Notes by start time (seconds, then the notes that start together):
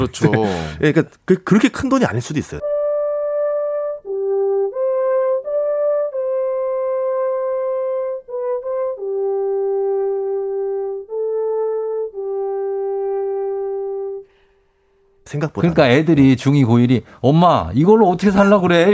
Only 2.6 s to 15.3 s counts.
2.60 D5
4.04 G4
4.71 C5
5.44 D5
6.12 C5
8.28 B4
8.62 C5
8.97 G4
11.08 A4
12.13 G4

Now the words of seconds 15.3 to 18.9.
생각보다. 그러니까 애들이 중2 고1이 엄마 이걸로 어떻게 살라 그래?